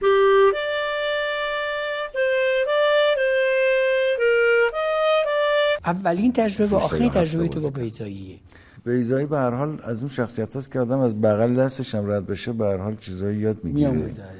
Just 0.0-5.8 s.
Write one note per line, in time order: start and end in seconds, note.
0.01 0.52 G4
0.52 2.10 D5
2.14 2.66 C5
2.66 3.16 D5
3.16 4.17 C5
4.17 4.70 A#4
4.72 5.24 D#5
5.25 5.77 D5